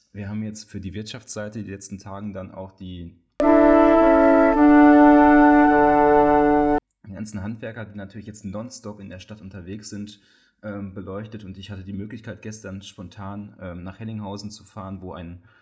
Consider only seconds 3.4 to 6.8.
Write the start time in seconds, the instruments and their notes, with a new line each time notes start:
3.40 bassoon D4, clarinet E4, oboe A4, flute E5
3.99 bassoon C#4
4.54 bassoon D4, clarinet D4, flute F#5
5.68 bassoon D3